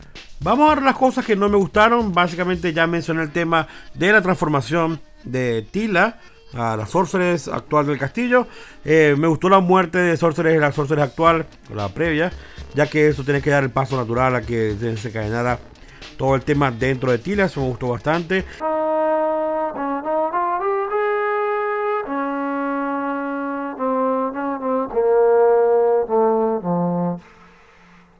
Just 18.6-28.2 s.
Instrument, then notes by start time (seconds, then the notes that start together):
trombone
18.60 D#4
19.76 C#4
20.03 D#4
20.32 F4
20.59 G4
20.90 G#4
22.05 C#4
23.76 C4
24.32 C#4
24.59 C4
24.92 A#3
26.06 A3
26.61 F3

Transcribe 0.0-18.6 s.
Vamos a ver las cosas que no me gustaron. Básicamente ya mencioné el tema de la transformación de Tila a la Sorceress actual del castillo. Eh, me gustó la muerte de Sorceress, la Sorceress actual, la previa, ya que eso tiene que dar el paso natural a que se desencadenara todo el tema dentro de Tila. Eso me gustó bastante.